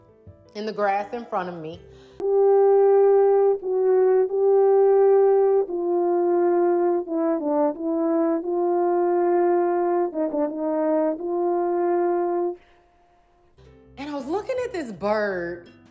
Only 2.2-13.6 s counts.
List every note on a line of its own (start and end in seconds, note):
2.20 3.58 G4
3.61 4.28 F#4
4.28 5.66 G4
5.68 7.06 F4
7.06 7.39 E4
7.39 7.74 D4
7.74 8.43 E4
8.43 10.12 F4
10.12 10.29 D#4
10.31 10.48 D4
10.48 11.17 D#4
11.18 12.56 F4